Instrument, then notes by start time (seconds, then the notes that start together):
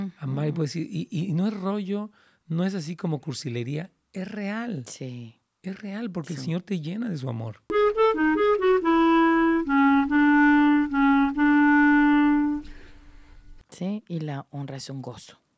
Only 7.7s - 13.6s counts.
clarinet
7.70 G#4
7.94 A4
8.14 D#4
8.35 G#4
8.58 F#4
8.81 E4
9.64 C#4
10.07 D4
10.89 C#4
11.34 D4